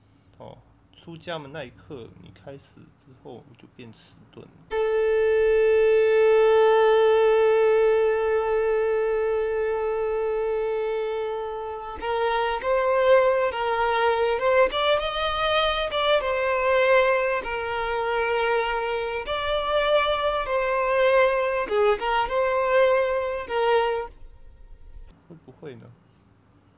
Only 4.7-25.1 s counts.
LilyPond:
\new Staff \with { instrumentName = "violin" } { \time 4/4 \tempo 4 = 99 a'1~ | a'1~ | a'1 | ais'4 c''4. ais'4. |
c''8 d''8 dis''4. d''8 c''4~ | c''4 ais'2. | d''2 c''2 | gis'8 ais'8 c''2 ais'4 | }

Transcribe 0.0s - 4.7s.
哦。出家门那一刻，你开始之后就变迟钝了，